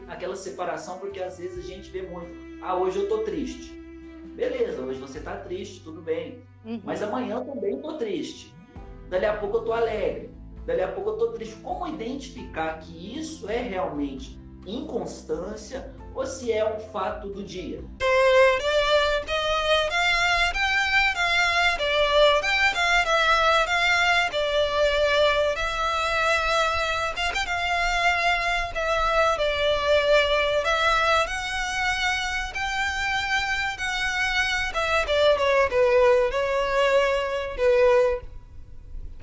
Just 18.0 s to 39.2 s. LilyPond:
\new Staff \with { instrumentName = "violin" } { \time 4/4 \tempo 4 = 95 c''4 d''4 dis''4 f''4 | g''4 f''4 d''4 g''8 f''8 | e''4 f''4 d''2 | e''2~ e''8 f''16 g''16 f''4~ |
f''4 e''4 d''2 | e''4 fis''2 g''4~ | g''4 fis''4. e''8 d''8 cis''8 | b'4 cis''2 b'4 | }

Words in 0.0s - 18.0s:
aquela separação, porque às vezes a gente vê muito, ah, hoje eu tô triste. Beleza, hoje você tá triste, tudo bem. Uhum. Mas amanhã eu também tô triste. Dali a pouco eu tô alegre. Dali a pouco eu tô triste. Como identificar que isso é realmente inconstância ou se é um fato do dia?